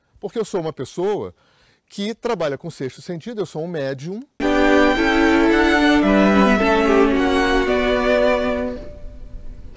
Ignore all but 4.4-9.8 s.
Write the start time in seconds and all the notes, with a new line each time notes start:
4.40 B3 D4 G4 G5
4.96 C#4 E4 A4
5.50 D4 F#5
5.80 D4
6.01 G3 B4 E5
6.34 C#4
6.45 B3
6.58 A3 C#4 A4
6.85 G4
7.10 A#3 F#4 F#5
7.66 B3 D5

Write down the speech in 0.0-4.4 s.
porque eu sou uma pessoa que trabalha com sexto sentido, eu sou um médium,